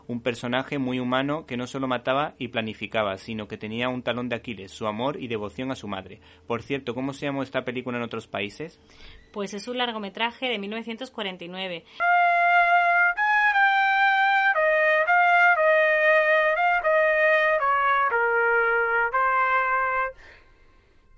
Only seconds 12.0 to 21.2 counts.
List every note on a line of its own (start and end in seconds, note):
12.00 13.14 F5
13.16 13.53 G#5
13.53 14.54 G5
14.54 15.05 D#5
15.06 15.56 F5
15.56 16.55 D#5
16.55 16.81 F5
16.83 17.59 D#5
17.59 18.10 C#5
18.11 19.12 A#4
19.12 20.14 C5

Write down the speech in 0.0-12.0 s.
un personaje muy humano que no solo mataba y planificaba, sino que tenía un talón de Aquiles, su amor y devoción a su madre. Por cierto, ¿cómo se llamó esta película en otros países? Pues es un largometraje de 1949